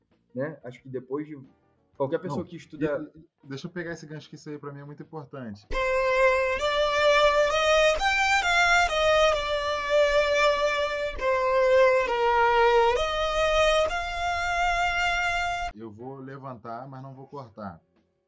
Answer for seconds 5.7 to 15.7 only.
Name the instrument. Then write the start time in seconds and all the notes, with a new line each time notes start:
violin
5.72 C5
6.58 D5
7.50 D#5
7.99 G5
8.42 F5
8.88 D#5
9.33 D5
11.19 C5
12.07 A#4
12.96 D#5
13.89 F5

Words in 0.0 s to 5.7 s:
Né? Acho que depois de qualquer pessoa não, que estuda. Deixa eu pegar esse gancho que isso aí para mim é muito importante.